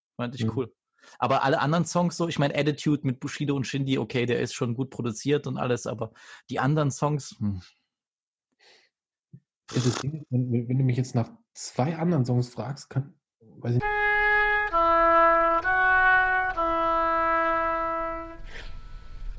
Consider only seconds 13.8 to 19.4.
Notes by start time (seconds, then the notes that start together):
13.80 G#4
14.71 E4
15.62 F#4
16.55 E4